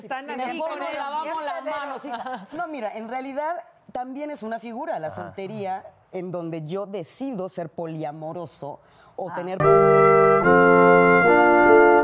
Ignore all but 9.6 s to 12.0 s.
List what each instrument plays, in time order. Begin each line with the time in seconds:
9.60 tuba G3, trombone G4, horn A#4, trumpet E5
10.41 tuba F3, trombone C4, horn A4, trumpet F5
11.22 tuba A#3, trombone D4, horn F4
11.66 tuba A3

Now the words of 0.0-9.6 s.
están aquí Mejor con nos el- lavamos las manos. sí. No, mira, en realidad también es una figura, la soltería, en donde yo decido ser poliamoroso o tener